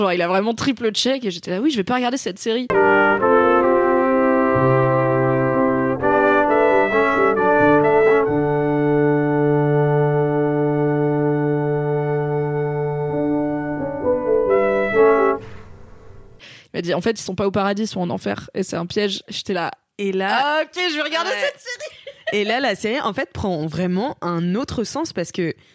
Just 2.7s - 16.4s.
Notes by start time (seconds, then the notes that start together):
2.70 G3 D4 G4 A#4
3.17 A3 C4 F4 A4
3.40 A#3
3.62 C4 G4
4.09 E4
4.54 C3
5.53 C4
6.00 B3 D4 G4 D5
6.45 A3 B4 E5
6.69 G3
6.90 A3 C#4 A4
7.16 G3
7.35 F#3 D4 D5
7.60 D3
7.81 A3 E5
8.09 C#4
8.24 D3 D4 F#5
13.09 D4
13.79 C#4
14.02 B3 B4
14.25 A3
14.45 G3 E5
14.92 A3 C#4 A4
15.16 G4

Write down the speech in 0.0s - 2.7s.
Genre, il a vraiment triple check. Et j'étais là, oui, je vais pas regarder cette série.